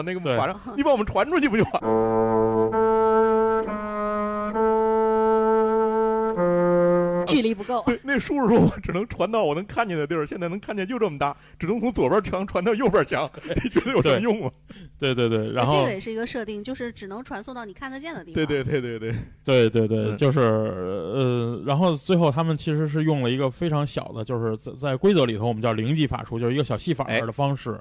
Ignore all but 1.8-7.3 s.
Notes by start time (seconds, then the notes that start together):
1.82 A2
2.71 A3
3.66 G#3
4.52 A3
6.35 F3